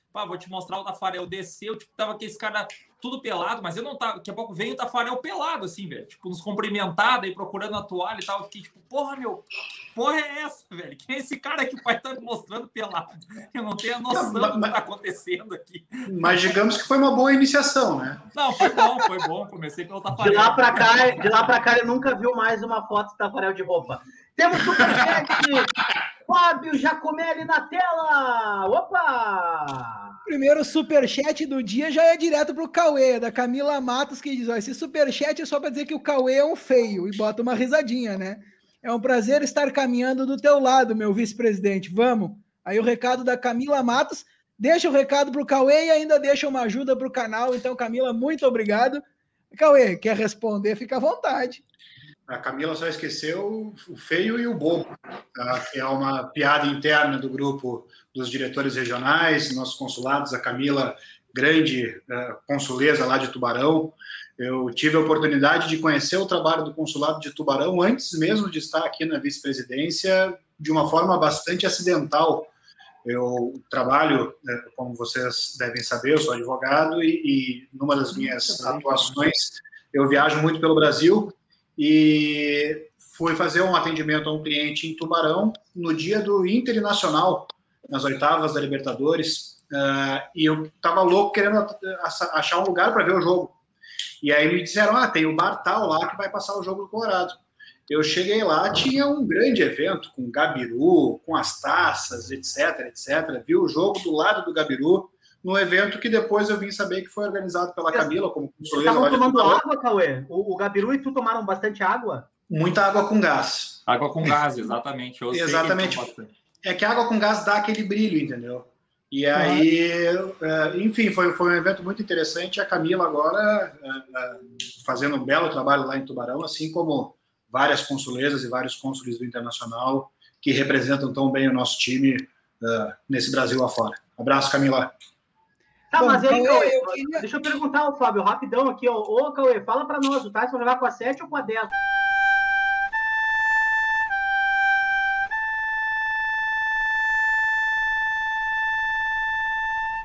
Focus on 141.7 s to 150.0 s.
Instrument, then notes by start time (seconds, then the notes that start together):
clarinet
141.70 G5
142.92 A5
144.08 G5
145.29 A5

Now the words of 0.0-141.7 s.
Pá, vou te mostrar o Tafarel. Desceu, tipo, tava aquele cara tudo pelado, mas eu não tava. Daqui a pouco veio o Tafarel pelado, assim, velho. Tipo, nos cumprimentado aí, procurando a toalha e tal. Eu fiquei tipo, porra, meu, porra é essa, velho? Quem é esse cara que o pai tá me mostrando pelado? Eu não tenho a noção não, do que tá acontecendo aqui. Mas digamos que foi uma boa iniciação, né? Não, foi bom, foi bom. Comecei pelo Tafarel. De lá pra cá, de lá pra cá, ele nunca viu mais uma foto do Tafarel de roupa. Temos superchat! Fábio Jacomelli na tela! Opa! Primeiro superchat do dia já é direto pro Cauê, da Camila Matos, que diz: ó, esse superchat é só para dizer que o Cauê é um feio, e bota uma risadinha, né? É um prazer estar caminhando do teu lado, meu vice-presidente. Vamos! Aí o recado da Camila Matos. Deixa o recado pro Cauê e ainda deixa uma ajuda pro canal. Então, Camila, muito obrigado. Cauê, quer responder? Fica à vontade. A Camila só esqueceu o feio e o bobo, tá? que é uma piada interna do grupo dos diretores regionais, nossos consulados. A Camila, grande uh, consuleza lá de Tubarão. Eu tive a oportunidade de conhecer o trabalho do consulado de Tubarão antes mesmo de estar aqui na vice-presidência, de uma forma bastante acidental. Eu trabalho, né, como vocês devem saber, eu sou advogado e, e numa das minhas atuações eu viajo muito pelo Brasil e fui fazer um atendimento a um cliente em Tubarão no dia do Internacional, nas oitavas da Libertadores, uh, e eu estava louco querendo achar um lugar para ver o jogo. E aí me disseram, ah, tem o bar tal lá que vai passar o jogo do Colorado. Eu cheguei lá, tinha um grande evento com Gabiru, com as taças, etc, etc. Vi o jogo do lado do Gabiru, no evento que depois eu vim saber que foi organizado pela Camila, como Vocês estavam tomando água, Cauê? O, o Gabiru e tu tomaram bastante água? Muita água com gás. Água com gás, exatamente. Eu exatamente. Que é que a água com gás dá aquele brilho, entendeu? E aí, é, enfim, foi, foi um evento muito interessante. A Camila agora é, é, fazendo um belo trabalho lá em Tubarão, assim como várias consulesas e vários cônsules do Internacional que representam tão bem o nosso time nesse Brasil afora. Abraço, Camila. Tá, Bom, mas aí, Cauê, eu queria... deixa eu perguntar Fábio, rapidão aqui, ó. Ô, Cauê, fala pra nós, o Tyson vai jogar com a 7 ou com a 10?